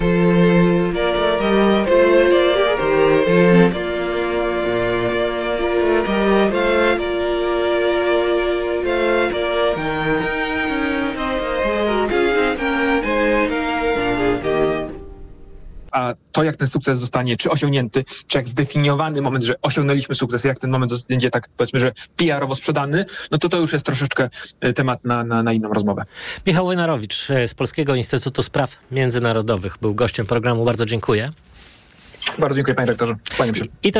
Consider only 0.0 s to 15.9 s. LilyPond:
<<
  \new Staff \with { instrumentName = "violin" } { \time 4/4 \tempo 4 = 129 c''2 d''4 dis''4 | c''4 d''4 c''2 | d''1~ | d''4 dis''4 f''4 d''4~ |
d''2. f''4 | d''4 g''2. | dis''2 f''4 g''4 | gis''4 f''2 dis''4 | }
  \new Staff \with { instrumentName = "violin" } { \time 4/4 a'2 ais'2 | c''4. ais'4. a'4 | f'1 | ais'2 c''4 ais'4~ |
ais'2. c''4 | ais'1 | c''4. ais'8 gis'4 ais'4 | c''4 ais'4. gis'8 g'4 | }
  \new Staff \with { instrumentName = "viola" } { \time 4/4 f'2. g'4 | f'4. g'16 gis'16 g'4 f'8 c'8 | ais1 | f'4 g'4 f'2~ |
f'1~ | f'4 dis'2.~ | dis'4 gis'8 fis'8 f'8 dis'8 cis'4 | dis'2 d'4 ais4 | }
  \new Staff \with { instrumentName = "cello" } { \time 4/4 f2 ais8 a8 g4 | a4 ais4 dis4 f4 | ais2 ais,4 ais4~ | ais8 a8 g4 a4 ais4~ |
ais2. a4 | ais4 dis4 dis'4 cis'4 | c'8 ais8 gis4 cis'8 c'8 ais4 | gis4 ais4 ais,4 dis4 | }
>>